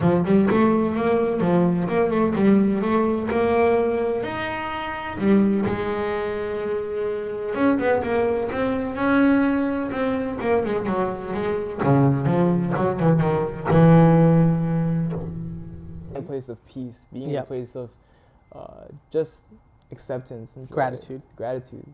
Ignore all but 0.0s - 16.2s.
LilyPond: \new Staff \with { instrumentName = "double bass" } { \time 4/4 \tempo 4 = 127 f8 g8 a4 ais4 f4 | ais8 a8 g4 a4 ais4~ | ais4 dis'2 g4 | gis1 |
cis'8 b8 ais4 c'4 cis'4~ | cis'4 c'4 ais8 gis8 fis4 | gis4 cis4 f4 fis8 e8 | dis4 e2. | }